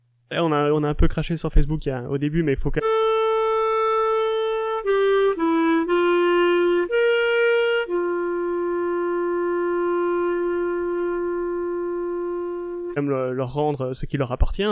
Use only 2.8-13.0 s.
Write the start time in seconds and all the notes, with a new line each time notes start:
2.80 A4
4.84 G4
5.36 E4
5.86 F4
6.88 A#4
7.86 F4